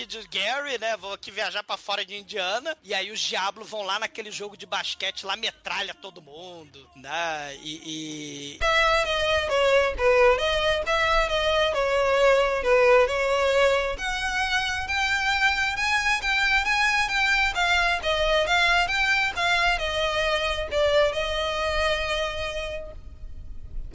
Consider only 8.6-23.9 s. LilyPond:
\new Staff \with { instrumentName = "violin" } { \time 4/4 \tempo 4 = 134 e''4 dis''4 cis''4 b'4 | dis''4 e''4 dis''4 cis''4~ | cis''4 b'4 cis''2 | fis''2 g''2 |
gis''4 g''4 gis''4 g''4 | f''4 dis''4 f''4 g''4 | f''4 dis''2 d''4 | dis''1 | }